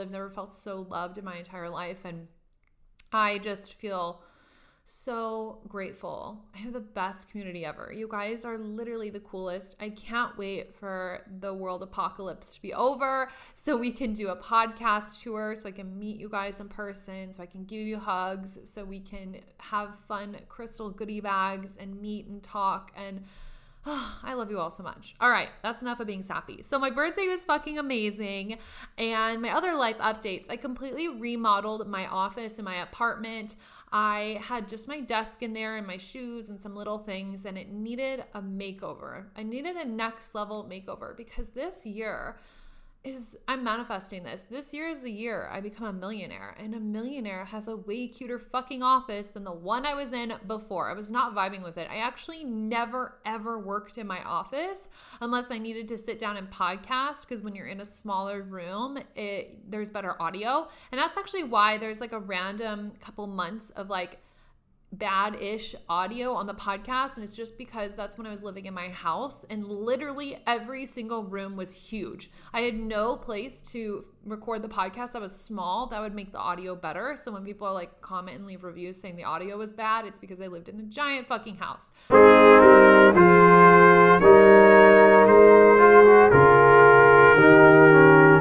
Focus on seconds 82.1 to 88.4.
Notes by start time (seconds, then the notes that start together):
82.10 G#3 C4 D#4 G#4
82.60 G3 A#4
83.14 F3 F4 G#4 C5
84.20 G3 D#4 A#4 C#5
85.25 G#3 C5
85.78 F4 G#4
86.04 F#4
86.30 C#3 F4 A#4
87.34 D#3 D#4 G4
87.90 C#4